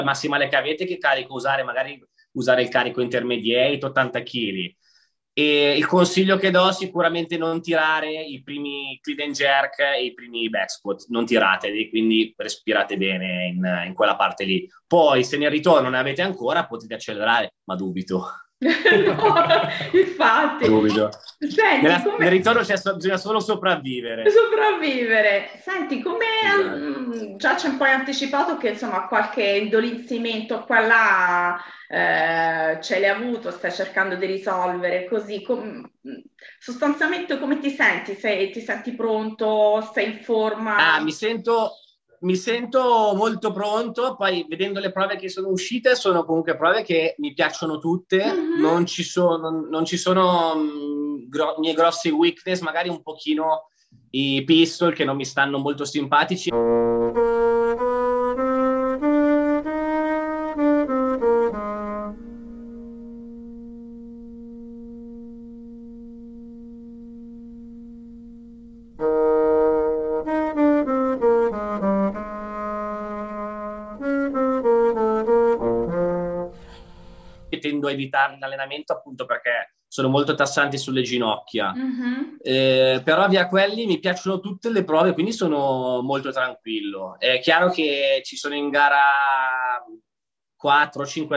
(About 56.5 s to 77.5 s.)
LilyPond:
\new Staff \with { instrumentName = "bassoon" } { \time 4/4 \tempo 4 = 96 ais,4 ais4 b4 c'4 | d'4 dis'4. d'8 c'8 ais8 | gis4 ais2.~ | ais1~ |
ais1 | dis2 dis'8 d'8 c'8 ais8 | gis8 g8 gis2. | cis'8 c'8 ais8 a8 ais8 ais,8 f4 | }